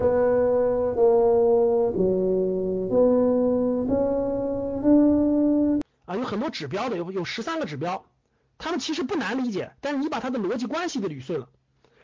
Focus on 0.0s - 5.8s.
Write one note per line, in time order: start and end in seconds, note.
0.00 0.95 B3
0.95 1.92 A#3
1.96 2.89 F#3
2.89 3.86 B3
3.88 4.82 C#4
4.82 5.78 D4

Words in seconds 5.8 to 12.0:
啊，有很多指标的，有有十三个指标，他们其实不难理解，但是你把它的逻辑关系给捋顺了。